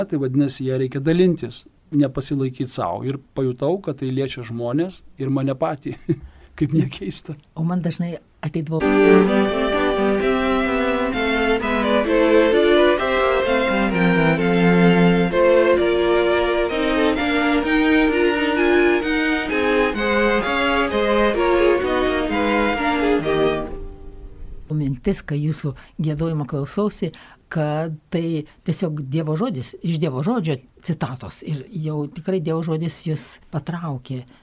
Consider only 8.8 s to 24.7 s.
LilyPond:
<<
  \new Staff \with { instrumentName = "violin" } { \time 4/4 \tempo 4 = 129 g'4 d''2 e''4~ | e''4 f''4 e''8 d''8 c''4 | d''4 e''4 f''4 g''4 | f''2 c''4 d''4~ |
d''4 dis''4 f''4 g''4 | ais''4 gis''4 fis''4 gis''4 | fis''4 f''4 dis''4 cis''4 | dis''4 f''2 dis''4 | }
  \new Staff \with { instrumentName = "violin" } { \time 4/4 d'4 g'2.~ | g'4 a'4 b'4 a'4~ | a'8 b'8 c''2 ais'4 | a'2 c''4 ais'4~ |
ais'4. a'8 ais'2~ | ais'2. gis'4 | c''4 cis''4 c''4 ais'8 gis'8 | fis'4 b'4 ais'8 gis'8 g'4 | }
  \new Staff \with { instrumentName = "viola" } { \time 4/4 b8 a8 b8 c'8 d'8 b8 c'4~ | c'2 b4 e'4 | f'4 g'4 c'2~ | c'2 f'2~ |
f'4 dis'4 d'4 dis'4 | f'8 dis'8 f'4 dis'2 | gis'2. f'4 | dis'2 d'4 ais4 | }
  \new Staff \with { instrumentName = "cello" } { \time 4/4 g8 fis8 g8 a8 b8 g8 c'4 | b4 a4 gis4 a4 | d'4 c'8 ais8 a8 g8 f8 e8 | f2 a4 ais4~ |
ais4 c'4 ais4 dis'4 | d'2 dis'4 c'4 | gis4 cis'4 gis4 ais4 | b8 ais8 gis4 ais4 dis4 | }
>>